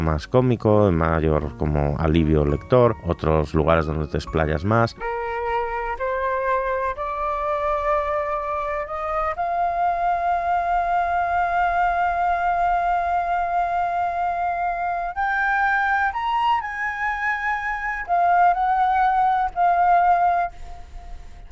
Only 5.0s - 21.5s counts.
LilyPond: \new Staff \with { instrumentName = "flute" } { \time 4/4 \tempo 4 = 124 ais'2 c''2 | d''1 | dis''4 f''2.~ | f''1~ |
f''1~ | f''4 g''2 ais''4 | gis''2. f''4 | fis''2 f''2 | }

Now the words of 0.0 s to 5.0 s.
más cómico, mayor como alivio lector, otros lugares donde te explayas más.